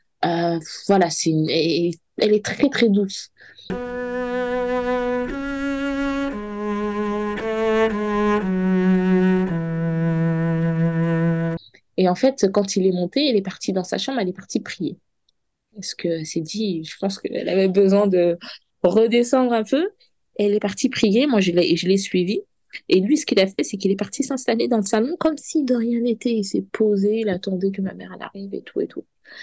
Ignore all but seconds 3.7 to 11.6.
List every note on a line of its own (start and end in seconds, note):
3.70 5.28 B3
5.29 6.31 C#4
6.31 7.37 G#3
7.39 7.90 A3
7.90 8.41 G#3
8.41 9.47 F#3
9.48 11.57 E3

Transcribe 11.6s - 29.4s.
Et en fait, quand il est monté, elle est partie dans sa chambre, elle est partie prier. Parce que c'est dit, je pense qu'elle avait besoin de redescendre un peu. Elle est partie prier. Moi, je l'ai, je l'ai suivi. Et lui, ce qu'il a fait, c'est qu'il est parti s'installer dans le salon comme si de rien n'était. Il s'est posé, il attendait que ma mère elle arrive et tout et tout.